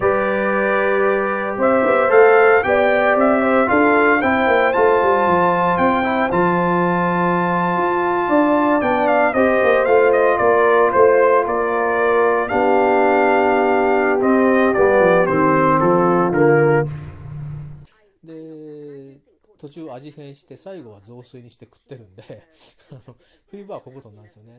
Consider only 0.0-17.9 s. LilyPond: <<
  \new Staff \with { instrumentName = "trumpet" } { \time 4/4 \tempo 4 = 114 d''2. e''4 | f''4 g''4 e''4 f''4 | g''4 a''2 g''4 | a''1~ |
a''8. g''8 f''8 dis''4 f''8 dis''8 d''16~ | d''8. c''4 d''2 f''16~ | f''2. dis''4 | d''4 c''4 a'4 ais'4 | }
  \new Staff \with { instrumentName = "horn" } { \time 4/4 b'2. c''4~ | c''4 d''4. c''8 a'4 | c''1~ | c''2.~ c''8. d''16~ |
d''4.~ d''16 c''2 ais'16~ | ais'8. c''4 ais'2 g'16~ | g'1~ | g'2 f'2 | }
  \new Staff \with { instrumentName = "trombone" } { \time 4/4 g'1 | a'4 g'2 f'4 | e'4 f'2~ f'8 e'8 | f'1~ |
f'8. d'4 g'4 f'4~ f'16~ | f'2.~ f'8. d'16~ | d'2. c'4 | b4 c'2 ais4 | }
  \new Staff \with { instrumentName = "tuba" } { \time 4/4 g2. c'8 b8 | a4 b4 c'4 d'4 | c'8 ais8 a8 g8 f4 c'4 | f2~ f8. f'4 d'16~ |
d'8. b4 c'8 ais8 a4 ais16~ | ais8. a4 ais2 b16~ | b2. c'4 | g8 f8 dis4 f4 d4 | }
>>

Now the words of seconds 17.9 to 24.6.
で途中味変して最後は雑炊にして食ってるんで冬場はこういうことなんですよね。